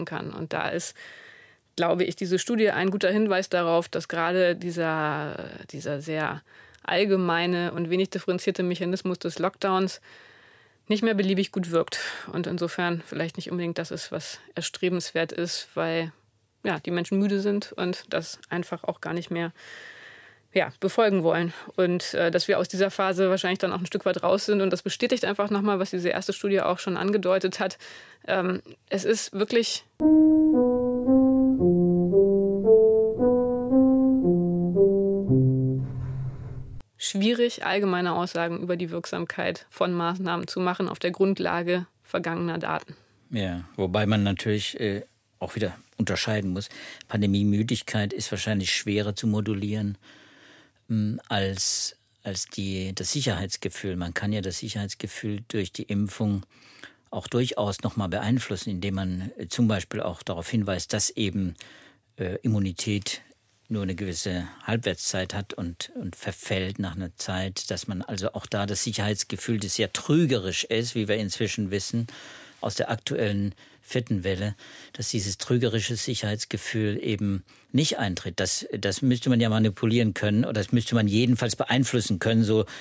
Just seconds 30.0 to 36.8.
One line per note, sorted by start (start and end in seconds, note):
30.00 30.53 D#4
30.53 31.06 B3
31.06 31.58 C4
31.59 32.11 F3
32.11 32.63 G3
32.64 33.16 A3
33.19 33.70 B3
33.70 34.22 C4
34.22 34.74 F3
34.74 35.27 G3
35.28 35.81 C3